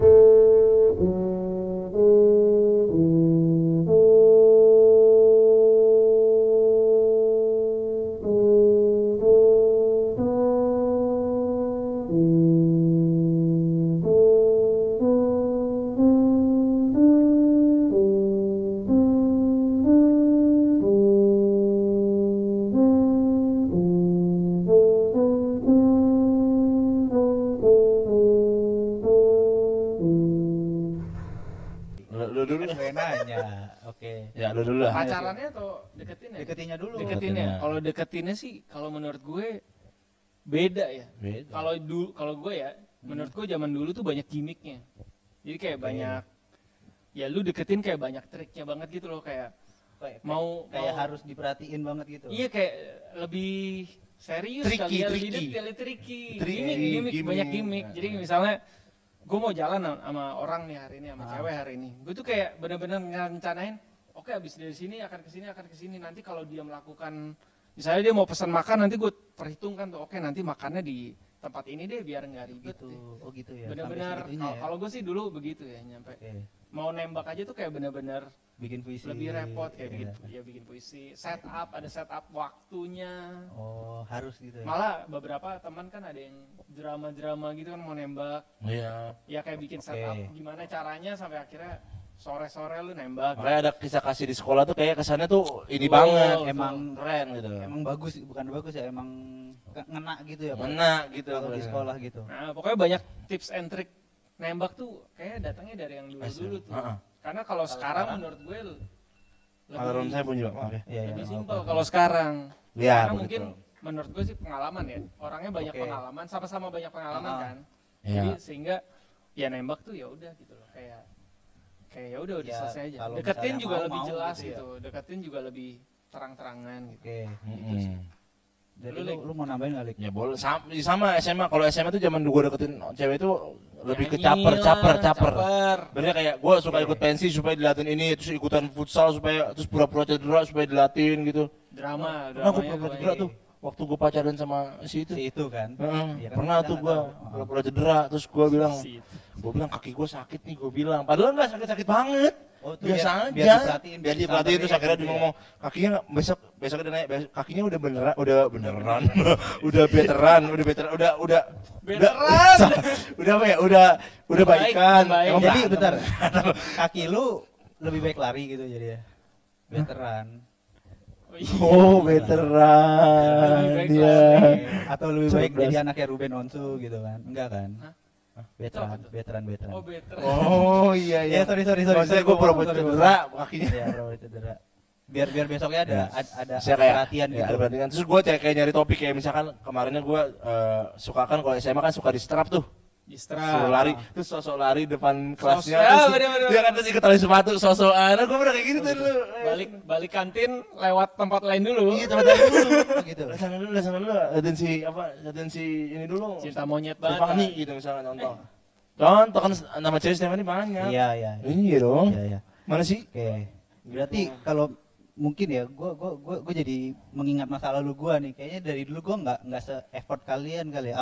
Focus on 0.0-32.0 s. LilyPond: \new Staff \with { instrumentName = "tuba" } { \time 4/4 \tempo 4 = 62 a4 fis4 gis4 e4 | a1~ | a8 gis4 a4 b4.~ | b8 e2 a4 b8~ |
b8 c'4 d'4 g4 c'8~ | c'8 d'4 g2 c'8~ | c'8 f4 a8 b8 c'4. | b8 a8 gis4 a4 e4 | }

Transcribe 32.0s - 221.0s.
Lu, lu dulu lah. Gue nanya. Oke. Ya lu dulu lah. Pacarannya atau deketin ya? Deketinnya dulu. Deketin ya. Deketinnya. Kalau deketinnya sih kalau menurut gue beda ya. Beda. Kalau dulu kalau gue ya, menurut gue zaman dulu tuh banyak gimmicknya. Jadi kayak banyak ya lu deketin kayak banyak triknya banget gitu loh kayak Kayak, mau kayak mau- harus diperhatiin banget gitu. Iya kayak lebih serius Tricky, kali ya, tricky. detail, tricky. Tricky, Gimmick, gimmick, gimmick. banyak gimmick. Jadi Nah. misalnya gue mau jalan sama orang nih hari ini sama Ah. cewek hari ini. Gue tuh kayak bener-bener ngerencanain, oke abis dari sini akan ke sini akan ke sini. Nanti kalau dia melakukan, misalnya dia mau pesan makan, nanti gue perhitungkan tuh, oke nanti makannya di tempat ini deh biar nggak ribet. gitu. deh. Oh gitu ya. Bener-bener, segitunya kalau ya. gue sih dulu begitu ya nyampe. Oke. Mau nembak aja tuh kayak bener-bener Bikin puisi. lebih repot kayak Iya. bikin, ya bikin puisi, setup, ada setup waktunya. Oh, harus gitu ya. Malah beberapa teman kan ada yang drama-drama gitu kan mau nembak, Iya. ya kayak bikin Oke. setup gimana caranya sampai akhirnya sore-sore lu nembak. Makanya ada kisah kasih di sekolah tuh kayak kesannya tuh ini Betul, banget. betul. Emang keren gitu. Emang bagus, bukan bagus ya, emang ngena gitu ya. Pak? Ngena gitu. Kalau di sekolah gitu. Nah, pokoknya banyak tips and trick nembak tuh kayak datangnya dari yang dulu-dulu tuh. Heeh. Karena kalau sekarang menurut gue l- Alarm saya bunyi, Pak. Maaf ya. Iya, iya. lebih nggak simpel kalau sekarang. Iya, Karena betul. mungkin menurut gue sih pengalaman ya. Orangnya banyak Oke. pengalaman, sama-sama banyak pengalaman Ah. kan. Iya. Jadi sehingga ya nembak tuh ya udah gitu loh kayak kayak ya udah udah Ya, selesai aja. kalau Deketin juga mau, lebih mau jelas gitu ya. gitu. Deketin juga lebih terang-terangan gitu. Oke. Mm-mm. Jadi Lu, lu, mau nambahin Lik? Ya boleh sama, sama SMA. Kalau SMA tuh zaman gue deketin cewek itu lebih ke caper, caper, caper. Benernya kayak gue suka ikut pensi supaya dilatin ini, terus ikutan futsal supaya terus pura-pura cedera supaya dilatin gitu. Drama, Pernah gue dramanya pura-pura tuh cedera tuh waktu gue pacaran sama si itu. Si itu kan. Heeh, Iya kan, pernah tuh gue pura-pura cedera terus gue bilang, Si gue bilang kaki gue sakit nih gue bilang. Padahal nggak sakit-sakit banget. Oh, biasa biar- biar aja. diperhatiin, biar biar diperhatiin terus disamperin akhirnya dia ya. ngomong kakinya besok besok dia nanya "Bes- kakinya udah beneran udah beneran udah veteran udah veteran udah udah Veteran! udah, udah apa ya udah udah Baik, baikan baik. Emang Jadi bentar. Kaki lu lebih baik lari gitu jadi ya. Veteran. Oh, iya. oh veteran baik dia lari. Atau lebih baik jadi anaknya Ruben Onsu gitu kan. Enggak kan? Hah? Veteran, veteran, veteran. Oh, better. oh iya iya Iya, sorry, sorry, sorry. maksudnya Sorry, gue pura-pura cedera kakinya Iya, pura-pura cedera. Biar biar besoknya ada Ya. ada, ada saya kayak perhatian ya, gitu. ada perhatian terus gue kayak, kayak nyari topik kayak misalkan kemarinnya gue eh, suka kan kalau SMA kan suka di strap tuh Distra. Suruh lari, terus sosok lari depan kelasnya, Sosok- terus ah, bener-bener. dia kan terus ikut tali sepatu, sosokan, gue pernah kayak gitu tuh dulu. Balik balik kantin lewat tempat lain dulu. Iya tempat lain dulu. Gitu. Lah sana dulu, lah sana dulu, liatin si apa, liatin si ini dulu. Cinta monyet banget. Fahmi gitu misalnya contoh. Contoh kan nama cewek Stefani banyak. Iya, iya. Iya dong. Iya, iya. Mana sih? Oke. Berarti kalau mungkin ya gua gua gua, gua jadi mengingat masa lalu gua nih. Kayaknya dari dulu gua nggak nggak se effort kalian kali ya.